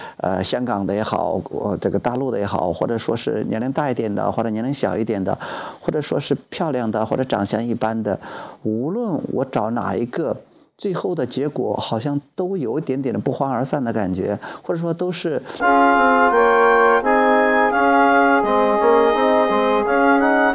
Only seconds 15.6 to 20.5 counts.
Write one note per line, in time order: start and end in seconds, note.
15.60 15.96 C#4
15.60 17.03 F4
15.60 16.32 G#4
15.60 16.31 F5
15.96 16.30 C4
16.30 17.01 A#3
16.30 17.00 C#5
16.30 17.01 G5
17.00 17.72 C4
17.00 17.71 D#4
17.00 20.53 G#4
17.00 17.71 G#5
17.71 18.42 C#4
17.71 18.43 C#4
17.71 18.41 F5
18.42 18.78 G#3
18.42 18.78 C4
18.42 19.83 D#5
18.78 19.14 A#3
18.78 19.12 C#4
19.12 19.49 C4
19.12 19.47 D#4
19.49 19.84 G#3
19.49 19.84 C4
19.85 20.20 C#4
19.85 20.54 C#4
19.85 20.19 F5
20.19 20.54 D#4
20.19 20.54 F#5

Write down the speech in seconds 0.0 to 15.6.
呃香港的也好，我这个大陆的也好，或者说是年龄大一点的，或者年龄小一点的，或者说是漂亮的，或者长相一般的，无论我找哪一个，最后的结果好像都有一点点的不欢而散的感觉，或者说都是